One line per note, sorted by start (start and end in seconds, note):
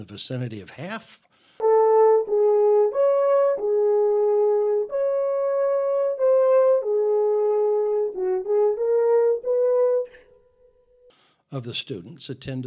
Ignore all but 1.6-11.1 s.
1.60 2.25 A4
2.27 2.92 G#4
2.92 3.57 C#5
3.57 4.88 G#4
4.89 6.18 C#5
6.18 6.82 C5
6.82 8.12 G#4
8.14 8.44 F#4
8.44 8.77 G#4
8.77 9.42 A#4
9.43 10.09 B4